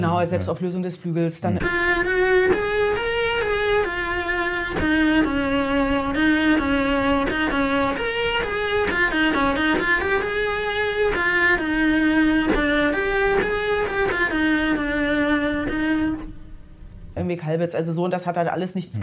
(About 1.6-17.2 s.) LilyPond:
\new Staff \with { instrumentName = "cello" } { \time 4/4 \tempo 4 = 132 f'4 fis'4 gis'4 ais'4 | gis'4 f'2 dis'4 | cis'2 dis'4 cis'4~ | cis'8 dis'8 cis'4 ais'4 gis'4 |
f'8 dis'8 cis'8 dis'8 f'8 g'8 gis'4~ | gis'4 f'4 dis'2 | d'4 g'4 gis'4 g'8 f'8 | dis'4 d'2 dis'4 | }